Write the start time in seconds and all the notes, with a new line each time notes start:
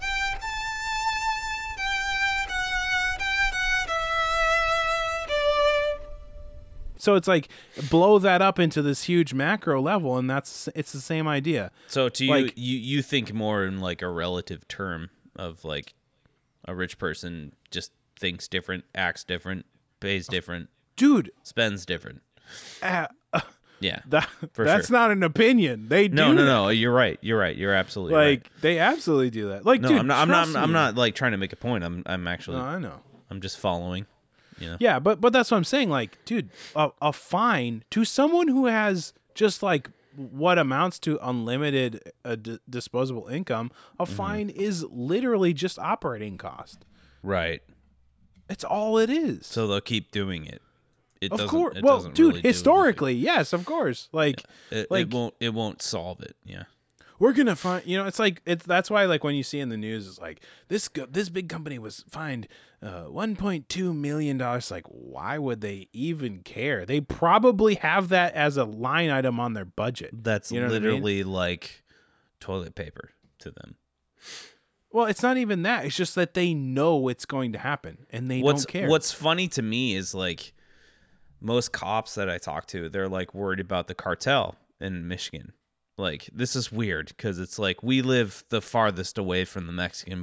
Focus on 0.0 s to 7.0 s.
0.00 G5
0.41 A5
1.76 G5
2.48 F#5
3.19 G5
3.52 F#5
3.87 E5
5.28 D5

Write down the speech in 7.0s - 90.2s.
So it's like blow that up into this huge macro level, and that's it's the same idea. So to you, you you think more in like a relative term of like a rich person just thinks different, acts different, pays different, Dude, spends different. uh, Yeah. that that's sure. not an opinion. They do no, no, that. no. You're right. You're right. You're absolutely right. Like right. they absolutely do that. Like No, dude, I'm not. I'm not. trust I'm not like trying to make a point. I'm. I'm actually. No, I know. I'm just following. You know. Yeah, but but that's what I'm saying. Like, dude, a, a fine to someone who has just like what amounts to unlimited uh, d- disposable income, a Mm-hmm. fine is literally just operating cost. Right. It's all it is. So they'll keep doing it. It of course, It well, doesn't dude, really historically, yes, of course. Like, anything. it, like it won't. It won't solve it. Yeah. we're gonna find. You know, it's like it's that's why like when you see in the news, it's like this go- this big company was fined uh, 1.2 million dollars. Like, why would they even care? They probably have that as a line item on their budget. That's You know what I mean? literally like toilet paper to them. Well, it's not even that. It's just that they know it's going to happen and they what's don't care. what's funny to me is like most cops that I talk to, they're like worried about the cartel in Michigan. Like this is weird because it's like we live the farthest away from the Mexican